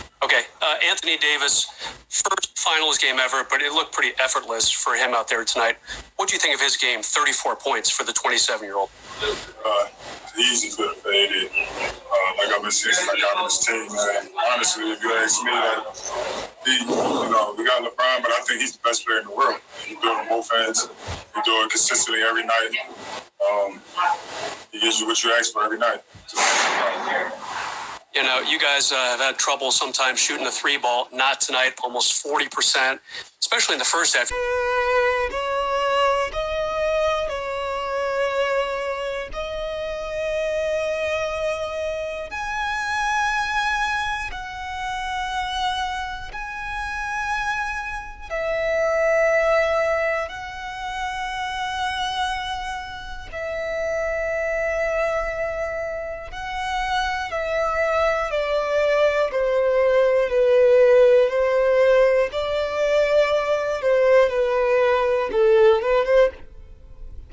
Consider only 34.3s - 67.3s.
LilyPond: \new Staff \with { instrumentName = "violin" } { \time 4/4 \tempo 4 = 60 b'4 cis''4 dis''4 cis''4~ | cis''4 dis''2. | gis''2 fis''2 | gis''2 e''2 |
fis''2. e''4~ | e''2 fis''4 e''4 | d''4 c''4 b'4 c''4 | d''4. c''8 b'4 a'8 b'16 c''16 | }